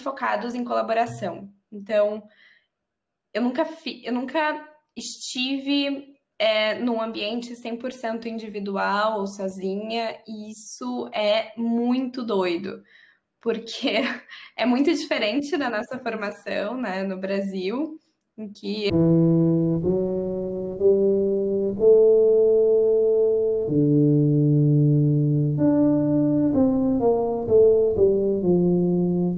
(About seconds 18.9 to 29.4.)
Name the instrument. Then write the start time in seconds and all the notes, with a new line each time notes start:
tuba
18.90 E3
19.84 F#3
20.78 G3
21.79 A3
23.67 D3
25.57 D4
26.54 C4
27.00 A#3
27.48 A3
27.96 G3
28.42 F3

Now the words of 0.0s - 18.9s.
focados em colaboração. Então, eu nunca, fi, eu nunca estive é, num ambiente 100% individual ou sozinha, e isso é muito doido, porque é muito diferente da nossa formação né, no Brasil, em que